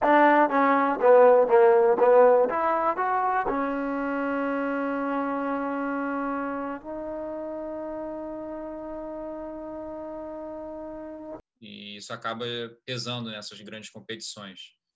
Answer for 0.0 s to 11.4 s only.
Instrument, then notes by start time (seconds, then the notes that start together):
trombone
0.02 D4
0.49 C#4
1.01 B3
1.47 A#3
1.99 B3
2.49 E4
2.96 F#4
3.48 C#4
6.81 D#4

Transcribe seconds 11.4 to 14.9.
e isso acaba pesando nessas grandes competições.